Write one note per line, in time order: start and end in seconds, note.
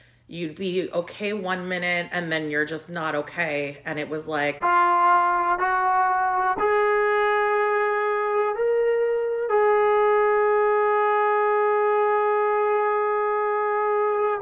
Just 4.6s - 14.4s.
4.62 5.58 F4
5.58 6.57 F#4
6.59 8.55 G#4
8.55 9.49 A#4
9.49 14.40 G#4